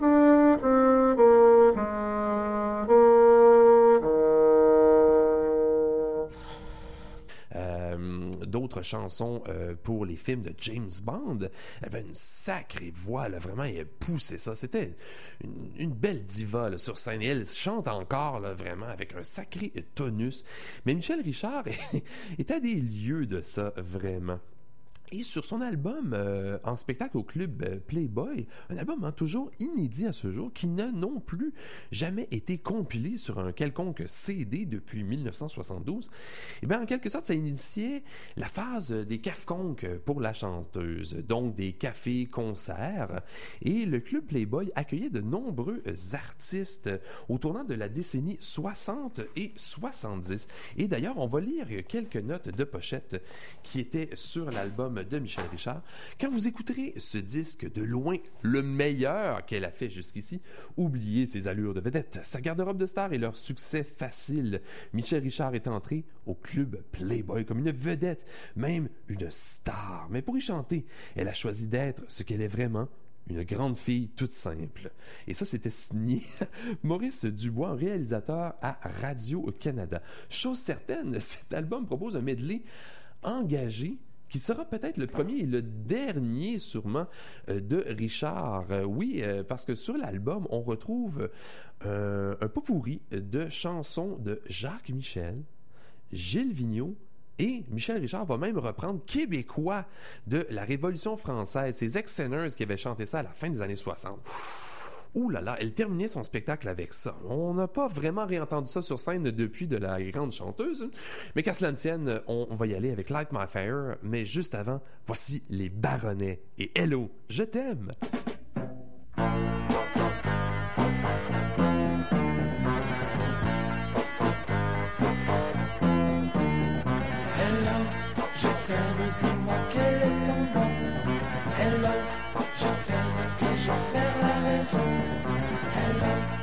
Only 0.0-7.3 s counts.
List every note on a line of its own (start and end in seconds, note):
0.00 0.57 D4
0.61 1.16 C4
1.16 1.72 A#3
1.75 2.87 G#3
2.87 4.00 A#3
4.00 6.27 D#3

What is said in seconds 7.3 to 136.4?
euh, d'autres chansons pour les films de James Bond. Elle avait une sacrée voix, là, vraiment, ça. C'était une, belle diva sur scène. Et elle chante encore, là, vraiment, avec un sacré tonus. Mais Michel Richard est à des lieux de ça, vraiment. Et sur son album euh, en spectacle au club euh, Playboy, un album hein, toujours inédit à ce jour, qui n'a non plus jamais été compilé sur un quelconque CD depuis 1972, et bien en quelque sorte ça initiait la phase des cafconques pour la chanteuse, donc des cafés-concerts, et le club Playboy accueillait de nombreux artistes au tournant de la décennie 60 et 70. Et d'ailleurs, on va lire quelques notes de pochette qui étaient sur l'album de Michel Richard. Quand vous écouterez ce disque de loin, le meilleur qu'elle a fait jusqu'ici, oubliez ses allures de vedette, sa garde-robe de star et leur succès facile. Michel Richard est entré au club Playboy comme une vedette, même une star. Mais pour y chanter, elle a choisi d'être ce qu'elle est vraiment, une grande fille toute simple. Et ça, c'était signé Maurice Dubois, réalisateur à Radio-Canada. Chose certaine, cet album propose un medley engagé qui sera peut-être le premier et le dernier sûrement euh, de Richard. Euh, oui, euh, parce que sur l'album, on retrouve un pot pourri de chansons de Jacques Michel, Gilles Vigneault, et Michel Richard va même reprendre québécois de la Révolution française, ces ex-senners qui avaient chanté ça à la fin des années 60. Ouh là là, elle terminait son spectacle avec ça. On n'a pas vraiment réentendu ça sur scène depuis de la grande chanteuse. Mais qu'à cela ne tienne, on, on va y aller avec Light My Fire. Mais juste avant, voici les Baronnets. Et Hello, je t'aime. Hello,